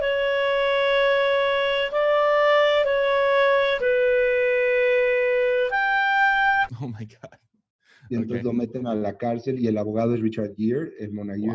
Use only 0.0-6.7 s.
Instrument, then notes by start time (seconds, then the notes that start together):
clarinet
0.00 C#5
1.91 D5
2.84 C#5
3.80 B4
5.70 G5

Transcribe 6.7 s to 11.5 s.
Oh my God y entonces lo meten a la cárcel y el abogado es Richard Gere, el monaguillo